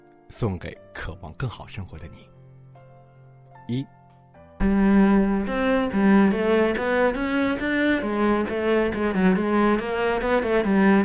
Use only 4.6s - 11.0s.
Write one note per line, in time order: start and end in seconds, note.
4.60 5.46 G3
5.47 5.90 C4
5.92 6.31 G3
6.31 6.74 A3
6.77 7.15 B3
7.15 7.58 C#4
7.59 8.01 D4
8.01 8.45 G#3
8.49 8.92 A3
8.93 9.14 G#3
9.14 9.36 F#3
9.36 9.79 G#3
9.79 10.21 A#3
10.21 10.42 B3
10.42 10.64 A3
10.64 11.04 G3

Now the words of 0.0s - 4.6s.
送给渴望更好生活的你。一，